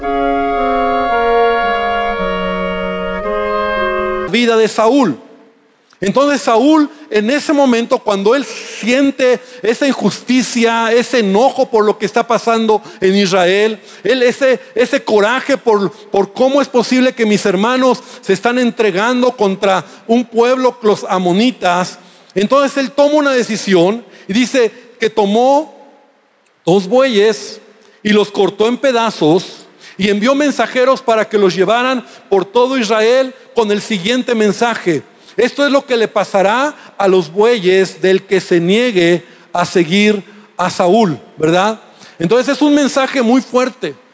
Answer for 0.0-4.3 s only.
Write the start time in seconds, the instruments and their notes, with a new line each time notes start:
0.00 bassoon C#4, clarinet G#4, oboe C#5, flute F5
0.55 bassoon C4
1.08 bassoon A#3, clarinet A#4
1.62 bassoon G#3
2.15 bassoon F#3, flute D#5
3.21 bassoon G#3, clarinet G#4, oboe C5
3.76 clarinet F#4